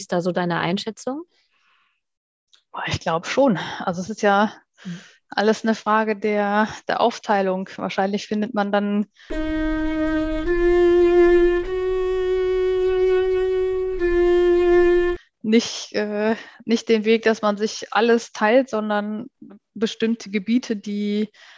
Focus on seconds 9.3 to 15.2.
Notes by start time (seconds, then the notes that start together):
9.30 D#4
10.46 F4
11.65 F#4
13.98 F4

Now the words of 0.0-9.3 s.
ist da so deine Einschätzung? Ich glaube schon. Also es ist ja hm. alles eine Frage der, der Aufteilung. Wahrscheinlich findet man dann